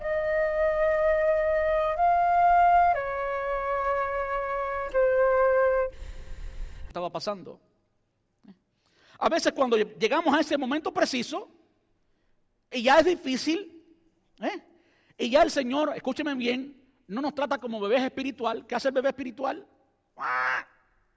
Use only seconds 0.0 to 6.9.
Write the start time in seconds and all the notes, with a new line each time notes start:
0.00 D#5
1.96 F5
2.94 C#5
4.93 C5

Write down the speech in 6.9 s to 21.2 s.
estaba pasando. A veces cuando llegamos a ese momento preciso, y ya es difícil, ¿eh? Y ya el Señor, escúcheme bien, no nos trata como bebés espiritual. ¿Qué hace el bebé espiritual? ¡Ah!